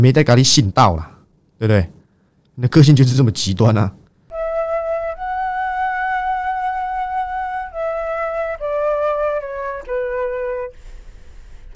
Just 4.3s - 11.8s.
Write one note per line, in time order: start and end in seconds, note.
4.30 5.14 E5
5.14 7.71 F#5
7.71 8.57 E5
8.59 9.40 D5
9.40 9.83 C#5
9.87 10.72 B4